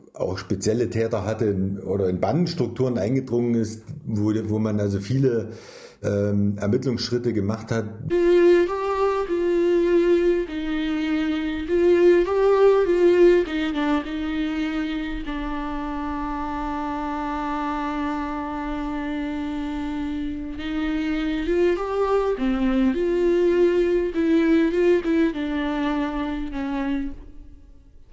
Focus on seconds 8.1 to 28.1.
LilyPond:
\new Staff \with { instrumentName = "viola" } { \time 4/4 \tempo 4 = 101 f'4 g'4 f'2 | dis'2 f'4 g'4 | f'4 dis'8 d'8 dis'2 | d'1~ |
d'1~ | d'4 dis'4. f'8 g'4 | c'4 f'2 e'4 | f'8 e'8 d'2 cis'4 | }